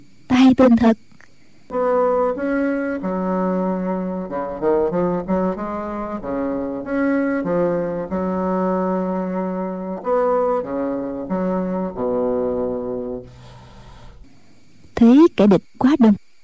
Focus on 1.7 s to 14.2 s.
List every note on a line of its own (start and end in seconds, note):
1.70 2.34 B3
2.35 2.99 C#4
3.02 4.29 F#3
4.29 4.60 C#3
4.60 4.90 D#3
4.90 5.22 F3
5.27 5.56 F#3
5.56 6.19 G#3
6.21 6.84 C#3
6.84 7.44 C#4
7.44 8.07 F3
8.10 10.01 F#3
10.03 10.62 B3
10.62 11.26 C#3
11.28 11.92 F#3
11.94 13.22 B2